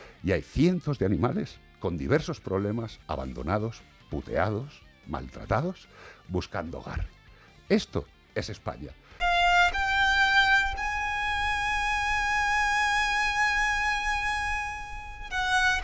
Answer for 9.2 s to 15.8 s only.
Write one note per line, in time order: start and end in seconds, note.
9.20 9.71 F5
9.73 10.75 G5
10.77 15.30 G#5
15.30 15.81 F#5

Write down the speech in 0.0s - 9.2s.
y hay cientos de animales con diversos problemas, abandonados, puteados, maltratados, buscando hogar. Esto es España.